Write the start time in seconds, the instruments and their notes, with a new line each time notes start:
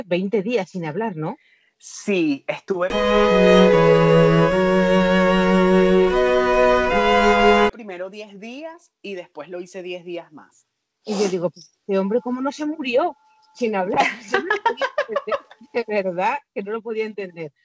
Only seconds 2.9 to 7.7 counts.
2.90 cello G#3, viola G#4, violin B4 D#5
3.30 cello F#3
3.71 cello E3, violin C#5
4.50 cello F#3, viola F#4, violin A#4
6.10 cello B3, violin B4 D#5
6.89 cello G#3, viola G#4, violin F5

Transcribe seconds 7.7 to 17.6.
primero 10 días y después lo hice 10 días más. Y yo digo, pues, este hombre, ¿cómo no se murió sin hablar? de verdad que no lo podía entender.